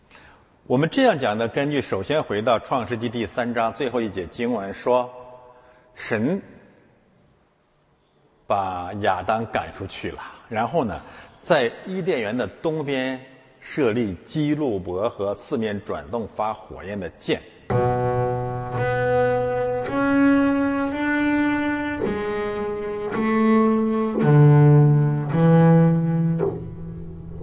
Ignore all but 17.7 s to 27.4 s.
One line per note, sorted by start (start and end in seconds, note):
17.70 18.78 B2
18.78 19.87 B3
19.87 20.92 C#4
20.92 22.01 D4
22.04 23.13 G#3
23.14 24.23 A3
24.23 25.32 D3
25.32 26.41 E3